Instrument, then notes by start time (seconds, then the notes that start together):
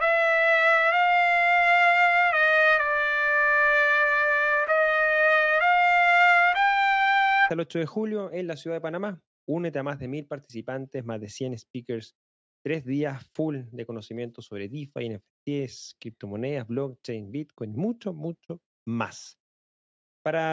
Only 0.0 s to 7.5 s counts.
trumpet
0.00 E5
0.92 F5
2.32 D#5
2.78 D5
4.67 D#5
5.60 F5
6.55 G5